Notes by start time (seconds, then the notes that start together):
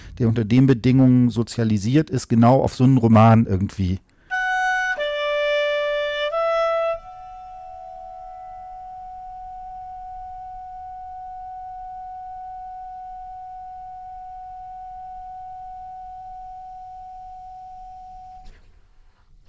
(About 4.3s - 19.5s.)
4.30 F#5
4.97 D5
6.31 E5
6.97 F#5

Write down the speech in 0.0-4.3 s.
der unter den Bedingungen sozialisiert ist, genau auf so einen Roman irgendwie